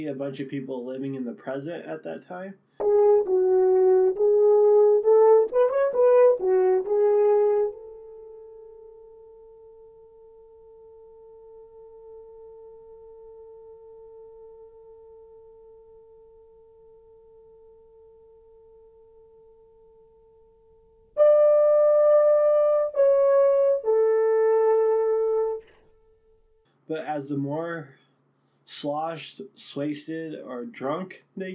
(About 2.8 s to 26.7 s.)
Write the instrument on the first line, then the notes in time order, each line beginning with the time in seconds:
horn
2.80 G#4
3.25 F#4
4.16 G#4
5.03 A4
5.52 B4
5.69 C#5
5.93 B4
6.39 F#4
6.85 G#4
7.72 A4
21.16 D5
22.94 C#5
23.84 A4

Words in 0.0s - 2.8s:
a bunch of people living in the present at that time